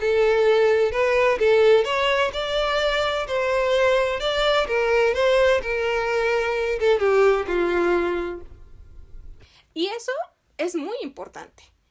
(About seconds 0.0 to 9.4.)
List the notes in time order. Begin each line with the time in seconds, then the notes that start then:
0.00 A4
0.91 B4
1.38 A4
1.84 C#5
2.33 D5
3.27 C5
4.20 D5
4.67 A#4
5.14 C5
5.61 A#4
6.79 A4
6.99 G4
7.47 F4